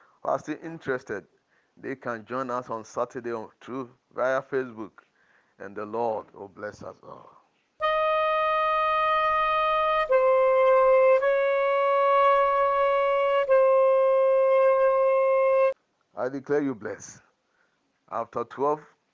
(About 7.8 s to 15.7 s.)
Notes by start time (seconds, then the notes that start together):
7.80 D#5
10.08 C5
11.19 C#5
13.47 C5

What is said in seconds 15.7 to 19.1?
I declare you blessed. After 12